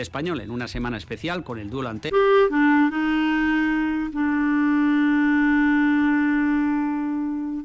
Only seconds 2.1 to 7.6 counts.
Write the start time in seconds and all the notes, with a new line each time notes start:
2.11 G4
2.50 D4
2.89 D#4
4.12 D4